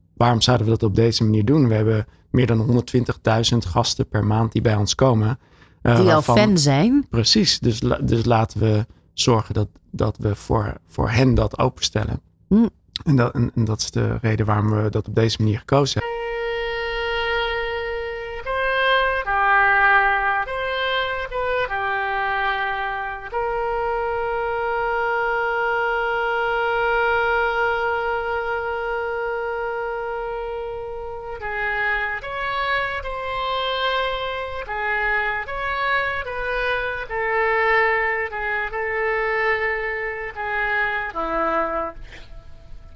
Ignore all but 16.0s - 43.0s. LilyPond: \new Staff \with { instrumentName = "oboe" } { \time 4/4 \tempo 4 = 74 ais'2. c''4 | g'4. c''4 b'8 g'4~ | g'4 ais'2.~ | ais'1~ |
ais'2. gis'4 | cis''4 c''2 gis'4 | cis''4 b'4 a'4. gis'8 | a'2 gis'4 e'4 | }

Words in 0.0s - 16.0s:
waarom zouden we dat op deze manier doen? We hebben meer dan 120.000 gasten per maand die bij ons komen. Die al waarvan- fan zijn. Precies, dus, dus laten we zorgen dat, dat we voor, voor hen dat openstellen. Hm. En, dat, en, en dat is de reden waarom we dat op deze manier gekozen